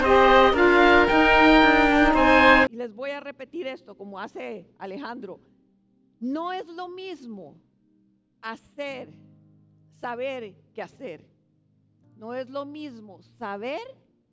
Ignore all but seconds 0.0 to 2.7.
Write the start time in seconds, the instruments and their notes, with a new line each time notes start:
0.00 cello C4, saxophone G4, oboe C5 D#5
0.52 cello D4, saxophone F4, oboe A#4 F5
1.07 saxophone D#4, cello D#4, oboe G5
1.62 cello D4
1.87 saxophone D4
2.00 saxophone D#4
2.14 cello C4, oboe C5 G#5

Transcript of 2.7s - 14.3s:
Y les voy a repetir esto, como hace Alejandro. No es lo mismo hacer, saber que hacer. No es lo mismo saber